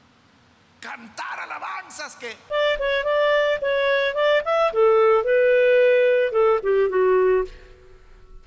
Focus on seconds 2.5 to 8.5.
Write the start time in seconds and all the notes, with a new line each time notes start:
2.50 D5
2.79 C#5
3.04 D5
3.61 C#5
4.14 D5
4.44 E5
4.72 A4
5.24 B4
6.32 A4
6.63 G4
6.89 F#4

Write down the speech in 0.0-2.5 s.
cantar alabanzas que